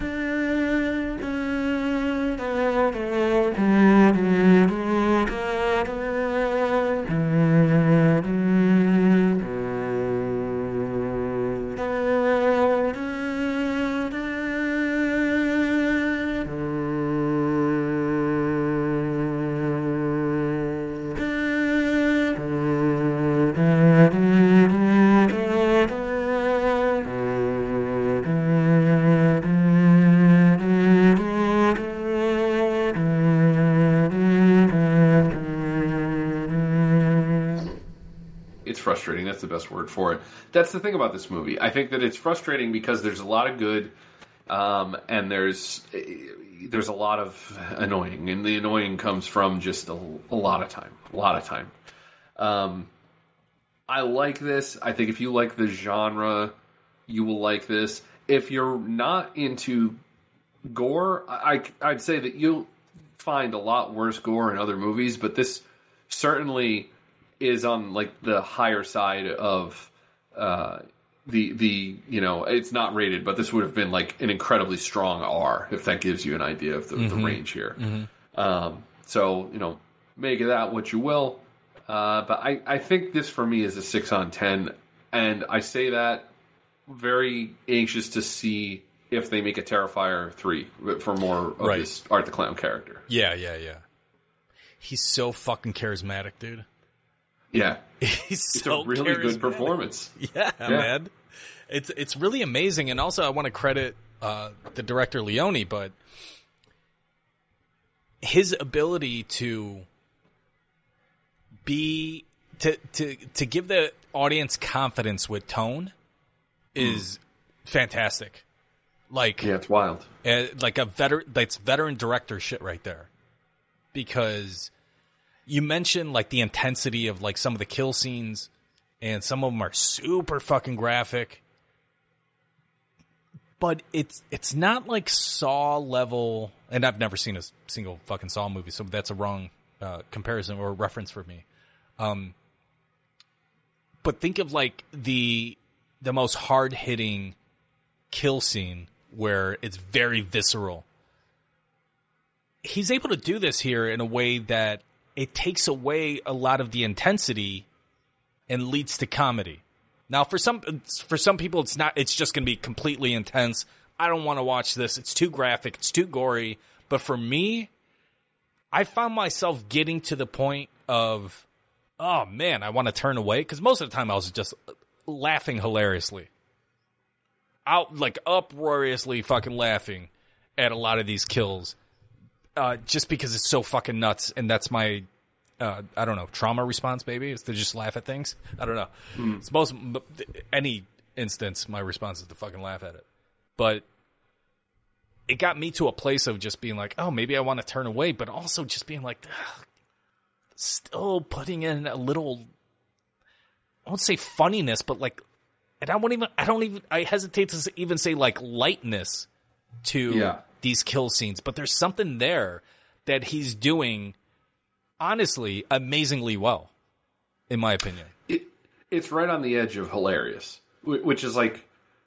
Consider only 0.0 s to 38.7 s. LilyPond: \new Staff \with { instrumentName = "cello" } { \time 4/4 \tempo 4 = 51 d'4 cis'4 b8 a8 g8 fis8 | gis8 ais8 b4 e4 fis4 | b,2 b4 cis'4 | d'2 d2~ |
d2 d'4 d4 | e8 fis8 g8 a8 b4 b,4 | e4 f4 fis8 gis8 a4 | e4 fis8 e8 dis4 e4 | }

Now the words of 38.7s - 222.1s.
It's frustrating. That's the best word for it. That's the thing about this movie. I think that it's frustrating because there's a lot of good, um, and there's there's a lot of annoying, and the annoying comes from just a, a lot of time, a lot of time. Um, I like this. I think if you like the genre, you will like this. If you're not into gore, I, I'd say that you'll find a lot worse gore in other movies, but this certainly is on like the higher side of uh, the the you know it's not rated, but this would have been like an incredibly strong R if that gives you an idea of the, the Mhm. range here. Mhm. Um, so you know, make of that what you will. Uh, but I, I think this for me is a six on ten, and I say that very anxious to see if they make a Terrifier three for more of Right. this Art the Clown character. Yeah, yeah, yeah. He's so fucking charismatic, dude. Yeah, He's it's so a really good performance. Yeah, man. It's it's really amazing, and also I want to credit uh, the director Leone, but his ability to be to to to give the audience confidence with tone is fantastic. Like yeah, it's wild. uh, like a veteran that's veteran director shit right there because you mentioned like the intensity of like some of the kill scenes and some of them are super fucking graphic but it's it's not like saw level and i've never seen a single fucking saw movie so that's a wrong uh, comparison or reference for me um but think of like the the most hard hitting kill scene where it's very visceral. He's able to do this here in a way that it takes away a lot of the intensity and leads to comedy. Now, for some for some people, it's not. It's just going to be completely intense. I don't want to watch this. It's too graphic. It's too gory. But for me, I found myself getting to the point of, oh man, I want to turn away because most of the time I was just laughing hilariously out like uproariously fucking laughing at a lot of these kills uh, just because it's so fucking nuts and that's my uh, I don't know trauma response maybe is to just laugh at things. I don't know. It's most any instance my response is to fucking laugh at it. But it got me to a place of just being like oh maybe I want to turn away but also just being like "Ugh," still putting in a little I won't say funniness, but like, and I won't even, I don't even, I hesitate to even say like lightness to Yeah. These kill scenes, but there's something there that he's doing, honestly, amazingly well, in my opinion. it, it's right on the edge of hilarious, which is like